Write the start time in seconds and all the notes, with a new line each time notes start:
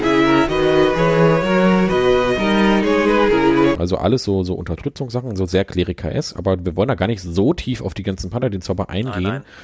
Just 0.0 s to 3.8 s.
0.00 C#3 E4 G#4 E5
0.24 A#4
0.46 D#3 F#4 B4 D#5
0.94 E3 G#4 C#5
1.41 F#3 F#4 A#4
1.88 B2 B4 D#5
2.36 G3 D#4 A#4
2.82 G#3 G#4 C#5
3.07 B4
3.30 C#3 E4 A#4
3.55 B4
3.64 C#5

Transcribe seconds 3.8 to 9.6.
Also alles so, so Unterstützungssachen, so sehr Kleriker-esque, aber wir wollen da gar nicht so tief auf die ganzen Paladin-Zauber eingehen,